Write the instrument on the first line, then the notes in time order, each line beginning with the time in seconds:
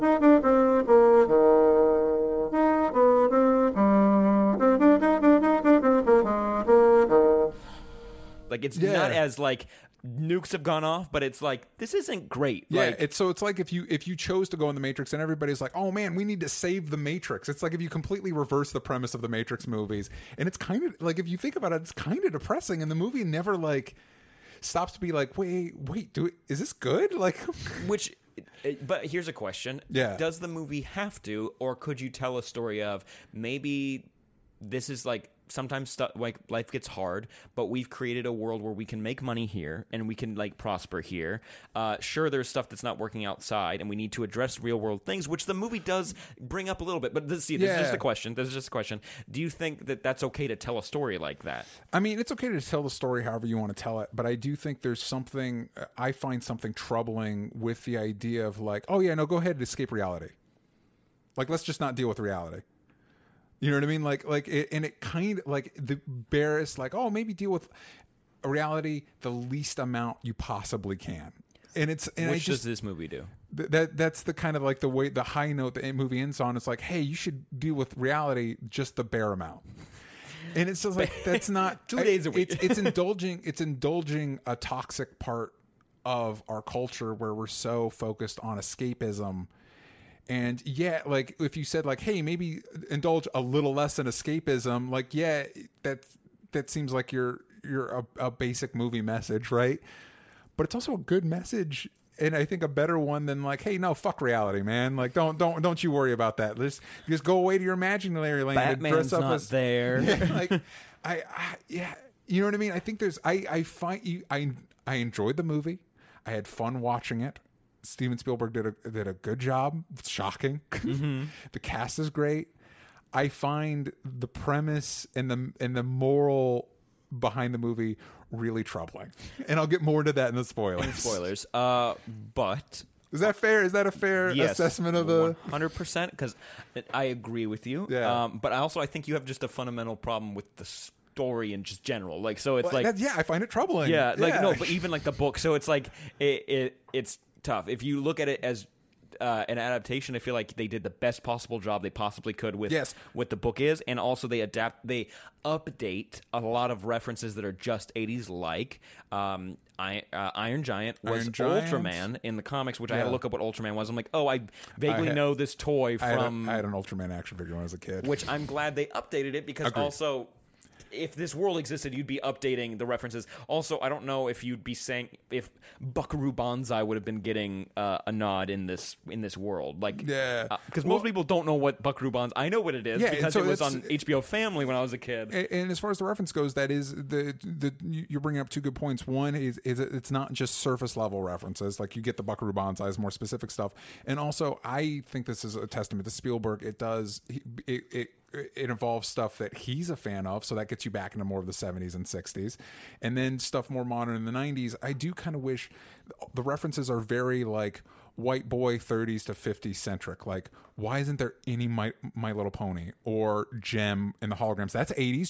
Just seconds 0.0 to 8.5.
bassoon
0.00 D#4
0.20 D4
0.42 C4
0.86 A#3
1.27 D#3
2.51 D#4
2.92 B3
3.29 C4
3.75 G3
4.59 C4
4.78 D4
5.00 D#4
5.21 D4
5.41 D#4
5.63 D4
5.81 C4
6.05 A#3
6.23 G#3
6.65 A#3
7.08 D#3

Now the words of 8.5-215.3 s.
Like it's Yeah. not as like nukes have gone off, but it's like this isn't great. Yeah, like, it's so it's like if you if you chose to go in the Matrix and everybody's like, "Oh man, we need to save the Matrix." It's like if you completely reverse the premise of the Matrix movies, and it's kind of like if you think about it, it's kind of depressing, and the movie never like stops to be like, "Wait, wait, do it, is this good?" Like, Which, but here's a question: Yeah. does the movie have to, or could you tell a story of maybe this is like sometimes stuff like life gets hard, but we've created a world where we can make money here and we can like prosper here. Uh, sure, there's stuff that's not working outside, and we need to address real world things, which the movie does bring up a little bit. But this, see, this is just a question. This is just a question. Do you think that that's okay to tell a story like that? I mean, it's okay to tell the story however you want to tell it, but I do think there's something I find something troubling with the idea of like, "Oh yeah, no, go ahead and escape reality." Like, let's just not deal with reality. You know what I mean? Like, like, it, and it kind of like the barest, like, oh, maybe deal with reality the least amount you possibly can. And it's and Which just does this movie do? th- that that's the kind of like the way the high note the movie ends on. It's like, hey, you should deal with reality just the bare amount. And it's just like that's not Two days a week. It's, it's indulging. It's indulging a toxic part of our culture where we're so focused on escapism. And yeah, like if you said like, hey, maybe indulge a little less in escapism, like yeah, that that seems like you're you're a, a basic movie message, right? But it's also a good message, and I think a better one than like, hey, no, fuck reality, man. Like don't don't don't you worry about that. Just just go away to your imaginary land and Batman's dress up not as there. yeah, like I, I yeah you know what i mean i think there's i i find you i i enjoyed the movie i had fun watching it steven spielberg did a did a good job it's shocking the cast is great i find the premise and the and the moral behind the movie really troubling and i'll get more into that in the spoilers Spoilers. Uh, but is that fair is that a fair yes, assessment of the hundred percent. Because I agree with you. Yeah. Um, but I also I think you have just a fundamental problem with the story in just general. Like so, it's Well, like that- yeah i find it troubling yeah, like no, but even like the book. So it's like it, it it's tough if you look at it as uh, an adaptation, I feel like they did the best possible job they possibly could with Yes. what the book is, and also they adapt, they update a lot of references that are just '80s, like um, I, uh, Iron Giant was Iron Giant. Ultraman in the comics, which I had to look up what Ultraman was. I'm like, oh, I vaguely I had- know this toy I had, a- from I had an Ultraman action figure when I was a kid. which I'm glad they updated it because Agreed. also if this world existed, you'd be updating the references. Also, I don't know if you'd be saying if Buckaroo Banzai would have been getting uh, a nod in this in this world, like Yeah. because Well- most people don't know what Buckaroo Banzai. I know what it is Yeah, because so it was on HBO Family when I was a kid. And, and as far as the reference goes, that is the the you're bringing up two good points. One is is it's not just surface level references, like you get the Buckaroo Banzai's more specific stuff, and also I think this is a testament to Spielberg. It does it. it it involves stuff that he's a fan of, so that gets you back into more of the 70s and 60s. And then stuff more modern in the 90s. I do kind of wish the references are very like white boy 30s to 50s centric. Like, why isn't there any My, My Little Pony or Jem in the holograms? That's 80s.